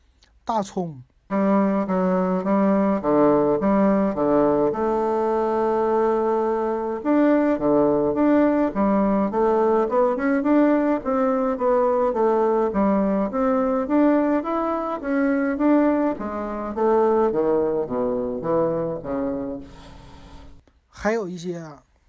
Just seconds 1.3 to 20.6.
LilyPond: \new Staff \with { instrumentName = "bassoon" } { \time 4/4 \tempo 4 = 105 g4 fis4 g4 d4 | g4 d4 a2~ | a2 d'4 d4 | d'4 g4 a4 b8 cis'8 |
d'4 c'4 b4 a4 | g4 c'4 d'4 e'4 | cis'4 d'4 gis4 a4 | dis4 b,4 e4 cis4 | }